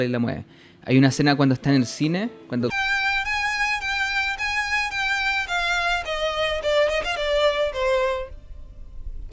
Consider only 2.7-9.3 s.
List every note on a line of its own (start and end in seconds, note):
2.70 3.25 G5
3.25 3.80 G#5
3.80 4.36 G5
4.38 4.90 G#5
4.90 5.46 G5
5.47 6.03 F5
6.05 6.61 D#5
6.62 6.89 D5
6.89 7.03 D#5
7.04 7.16 F5
7.16 7.72 D5
7.73 8.29 C5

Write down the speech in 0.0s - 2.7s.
y la mueve. Hay una escena cuando está en el cine, cuando